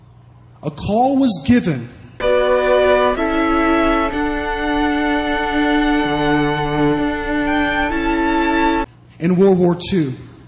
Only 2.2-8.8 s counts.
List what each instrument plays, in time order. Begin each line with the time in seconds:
2.20 cello B3, viola F#4, flute B4, violin D5
3.15 cello C#4, viola E4, flute A4, violin E5
4.10 viola D4, cello D4, violin F#5
6.04 cello D3
6.97 cello D4
7.45 violin G5
7.89 cello C#4, viola E4, violin A5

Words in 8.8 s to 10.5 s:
in World War II,